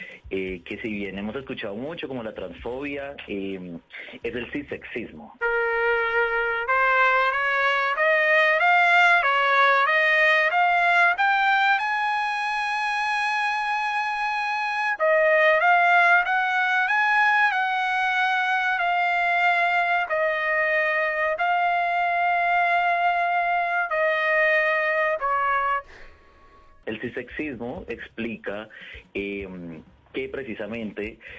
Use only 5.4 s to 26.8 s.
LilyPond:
\new Staff \with { instrumentName = "trumpet" } { \time 4/4 \tempo 4 = 94 ais'2 c''4 cis''4 | dis''4 f''4 cis''4 dis''4 | f''4 g''4 gis''2~ | gis''2. dis''4 |
f''4 fis''4 gis''4 fis''4~ | fis''4 f''2 dis''4~ | dis''4 f''2.~ | f''4 dis''2 cis''4 | }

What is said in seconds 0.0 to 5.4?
eh, que si bien hemos escuchado mucho como la transfobia, eh, es el cisexismo.